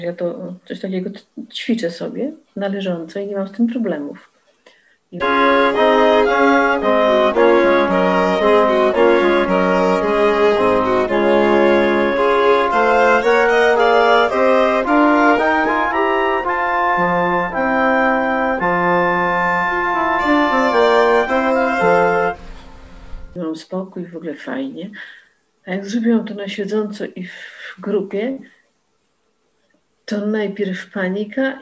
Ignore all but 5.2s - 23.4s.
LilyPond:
<<
  \new Staff \with { instrumentName = "clarinet" } { \time 4/4 \tempo 4 = 112 cis''4 dis''4 f''4 dis''4 | cis''4 dis''2 cis''4 | dis''2. cis''4~ | cis''2 f''4 fis''4 |
f''4 dis''4 f''4 g''8 gis''8 | ais''4 a''2 g''4~ | g''4 a''2.~ | a''4 g''4. f''4. | }
  \new Staff \with { instrumentName = "violin" } { \time 4/4 gis'2.~ gis'8 fis'8 | f'4 ais'4 gis'8 fis'8 f'4 | ais'4 gis'4. fis'8 f'4~ | f'4 gis'4 c''4 cis''8 dis''8 |
d''4 c''4 ais'2 | c''1~ | c''1 | d''2 c''2 | }
  \new Staff \with { instrumentName = "trombone" } { \time 4/4 f'4 dis'4 cis'4 c'4 | cis'2 c'4 cis'4~ | cis'2 c'4 gis4~ | gis4 f'2 ais'4 |
gis'4 g'4 f'4 dis'8 f'8 | g'4 f'2 e'4~ | e'4 f'2.~ | f'2 e'4 a'4 | }
  \new Staff \with { instrumentName = "bassoon" } { \time 4/4 cis'4 c'4 cis'4 gis4 | ais8 gis8 fis4 gis4 ais8 gis8 | fis4 gis4 gis,4 cis4~ | cis2 a4 ais4~ |
ais4 c'4 d'4 dis'4 | e'4 f'4 f4 c'4~ | c'4 f2 f'8 e'8 | d'8 c'8 ais4 c'4 f4 | }
>>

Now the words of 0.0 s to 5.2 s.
ja to coś takiego ćwiczę sobie należąco i nie mam z tym problemów. I